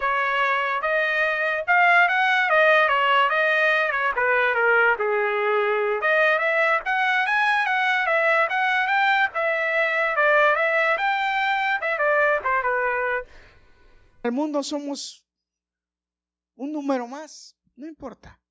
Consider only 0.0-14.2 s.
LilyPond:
\new Staff \with { instrumentName = "trumpet" } { \time 4/4 \tempo 4 = 145 cis''2 dis''2 | f''4 fis''4 dis''4 cis''4 | dis''4. cis''8 b'4 ais'4 | gis'2~ gis'8 dis''4 e''8~ |
e''8 fis''4 gis''4 fis''4 e''8~ | e''8 fis''4 g''4 e''4.~ | e''8 d''4 e''4 g''4.~ | g''8 e''8 d''4 c''8 b'4. | }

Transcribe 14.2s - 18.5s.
el mundo somos un número más, no importa.